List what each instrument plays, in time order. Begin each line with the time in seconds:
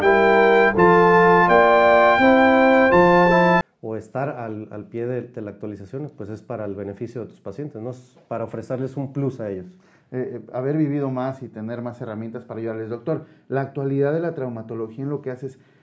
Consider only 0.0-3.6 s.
0.00 tuba G3, trombone E4, horn A#4, trumpet G5
0.72 tuba F3, trombone F4, horn A4, trumpet A5
1.47 tuba A#3, horn D5, trumpet G5
2.18 tuba C4, trombone E4, horn C5
2.90 tuba F3, trombone F4, trumpet A5
3.29 trombone E4